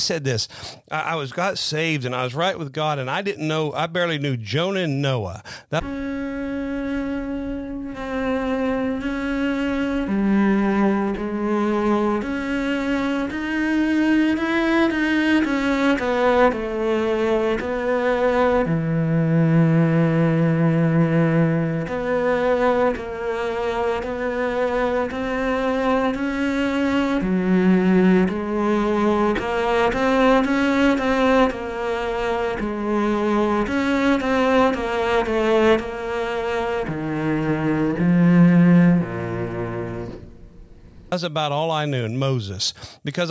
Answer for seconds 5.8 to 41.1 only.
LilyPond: \new Staff \with { instrumentName = "cello" } { \time 4/4 \tempo 4 = 56 cis'2 c'4 cis'4 | g4 gis4 cis'4 dis'4 | e'8 dis'8 cis'8 b8 a4 b4 | e2. b4 |
ais4 b4 c'4 cis'4 | fis4 gis4 ais8 c'8 cis'8 c'8 | ais4 gis4 cis'8 c'8 ais8 a8 | ais4 dis4 f4 ais,4 | }